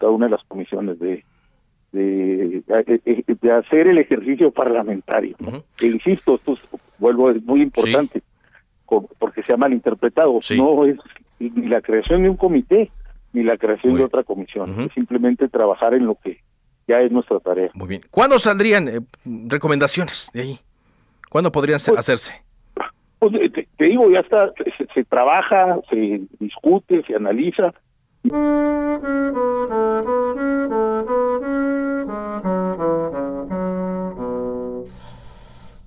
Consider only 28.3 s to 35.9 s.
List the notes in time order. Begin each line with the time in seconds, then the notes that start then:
28.30 D4
29.01 C#4
29.33 B3
29.69 A3
30.03 B3
30.34 C#4
30.69 A3
31.06 B3
31.39 C#4
32.06 G#3
32.43 F#3
32.77 E3
33.10 C#3
33.49 F#3
34.15 B2